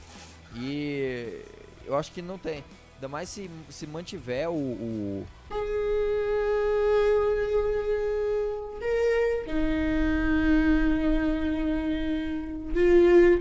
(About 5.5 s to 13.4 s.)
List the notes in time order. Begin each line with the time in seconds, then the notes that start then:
5.50 G#4
8.80 A#4
9.46 D#4
12.75 F4